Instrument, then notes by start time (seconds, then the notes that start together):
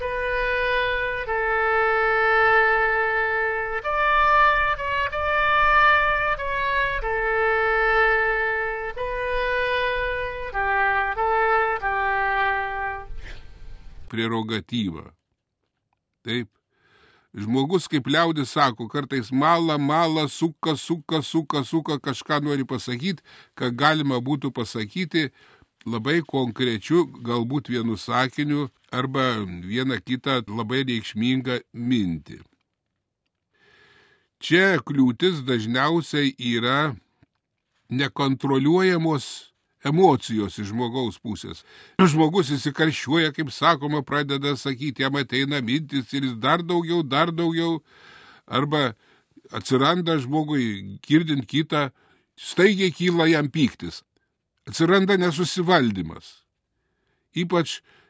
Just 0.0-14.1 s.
oboe
0.00 B4
1.26 A4
3.83 D5
4.77 C#5
5.11 D5
6.37 C#5
7.02 A4
8.96 B4
10.52 G4
11.16 A4
11.81 G4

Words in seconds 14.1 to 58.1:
prerogatyva. Taip. Žmogus, kaip liaudis sako, kartais mala, mala, suka, suka, suka, suka, kažką nori pasakyti, ką galima būtų pasakyti labai konkrečiu, galbūt vienu sakiniu arba vieną kitą labai reikšmingą mintį. Čia kliūtis dažniausiai yra nekontroliuojamos emocijos iš žmogaus pusės. Žmogus įsikaršiuoja, kaip sakoma, pradeda sakyti, jam ateina mintis ir jis dar daugiau, dar daugiau, arba atsiranda žmogui, girdint kitą, staigiai kyla jam pyktis atsiranda nesusivaldymas. Ypač